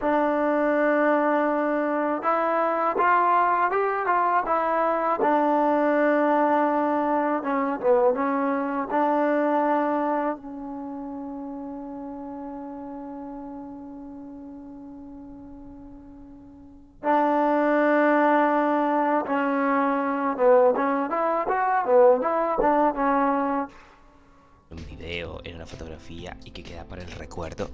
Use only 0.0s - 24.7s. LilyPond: \new Staff \with { instrumentName = "trombone" } { \time 4/4 \tempo 4 = 81 d'2. e'4 | f'4 g'8 f'8 e'4 d'4~ | d'2 cis'8 b8 cis'4 | d'2 cis'2~ |
cis'1~ | cis'2. d'4~ | d'2 cis'4. b8 | cis'8 e'8 fis'8 b8 e'8 d'8 cis'4 | }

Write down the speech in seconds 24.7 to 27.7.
un video, en una fotografía y que queda para el recuerdo